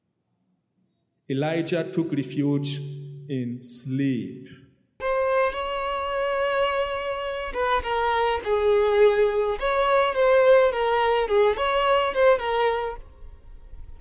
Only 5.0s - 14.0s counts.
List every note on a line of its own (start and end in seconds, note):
5.00 5.52 C5
5.52 7.52 C#5
7.54 7.82 B4
7.83 8.40 A#4
8.44 9.58 G#4
9.59 10.15 C#5
10.15 10.72 C5
10.72 11.28 A#4
11.28 11.56 G#4
11.57 12.14 C#5
12.14 12.39 C5
12.39 12.96 A#4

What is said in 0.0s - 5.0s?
Elijah took refuge in sleep,